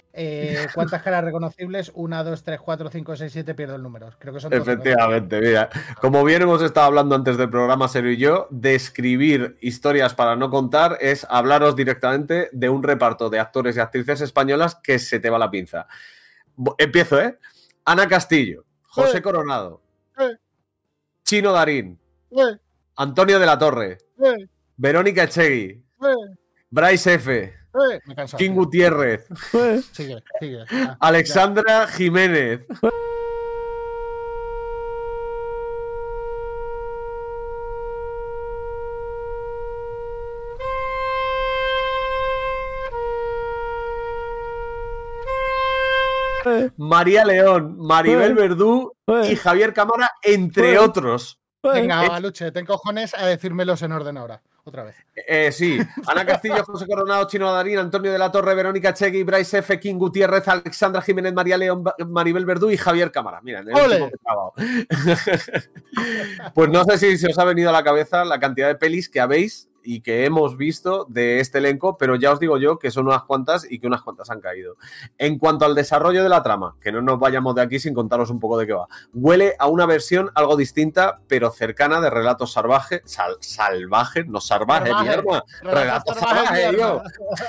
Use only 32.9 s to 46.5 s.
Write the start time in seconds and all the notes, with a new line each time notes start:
32.90 A#4
40.58 C5
42.91 A#4
45.26 C5